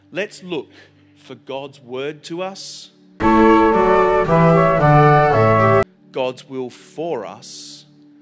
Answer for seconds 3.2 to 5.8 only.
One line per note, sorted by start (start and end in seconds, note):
3.20 3.72 A3
3.20 3.73 E4
3.20 4.27 A4
3.20 3.72 C#5
3.72 4.25 F#3
3.72 4.25 F#4
3.72 4.25 D5
4.25 4.79 E3
4.25 4.78 G4
4.25 4.53 B4
4.25 4.80 E5
4.53 4.79 C#5
4.79 5.32 D3
4.79 5.59 A4
4.79 5.29 D5
4.79 5.32 F#5
5.29 5.83 A2
5.29 5.82 C#5
5.29 5.83 E5
5.59 5.83 G4